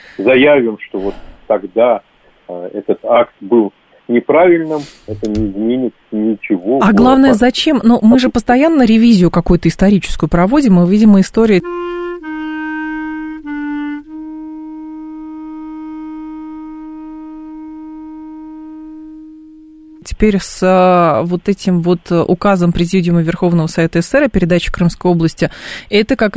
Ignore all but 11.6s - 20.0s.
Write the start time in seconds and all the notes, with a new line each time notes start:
11.60 F4
12.19 D#4
13.42 D4
14.01 D#4